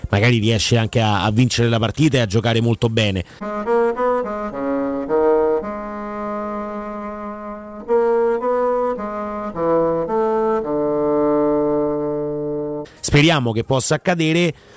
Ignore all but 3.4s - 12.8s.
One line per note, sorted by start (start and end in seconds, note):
3.41 3.65 G#3
3.65 3.93 A#3
3.95 4.23 B3
4.24 4.51 G#3
4.51 5.06 C#3
5.07 5.61 D#3
5.61 7.83 G#3
7.87 8.39 A#3
8.39 8.95 B3
8.96 9.52 G#3
9.53 10.06 E3
10.06 10.62 A3
10.62 12.85 D3